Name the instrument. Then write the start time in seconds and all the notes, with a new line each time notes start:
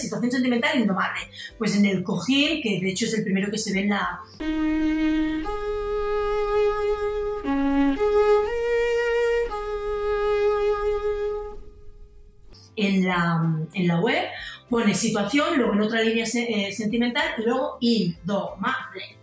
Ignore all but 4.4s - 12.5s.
viola
4.40 D#4
5.44 G#4
7.44 C#4
7.96 G#4
8.47 A#4
9.48 G#4